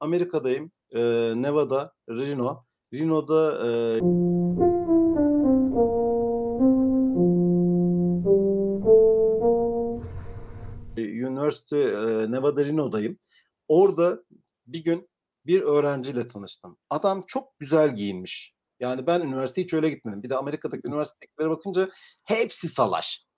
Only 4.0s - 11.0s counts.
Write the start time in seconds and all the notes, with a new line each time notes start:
4.00 F3
4.60 F4
4.86 E4
5.15 D4
5.43 C4
5.75 A#3
6.58 C4
7.14 F3
8.24 G3
8.84 A3
9.40 A#3